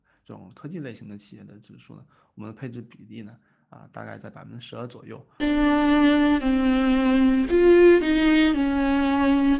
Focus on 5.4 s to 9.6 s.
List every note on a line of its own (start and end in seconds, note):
5.40 6.40 D4
6.40 7.46 C4
7.50 8.01 F4
8.01 8.53 D#4
8.53 9.59 C#4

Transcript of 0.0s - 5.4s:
这种科技类型的企业的指数呢，我们的配置比例呢，啊大概在百分之十二左右。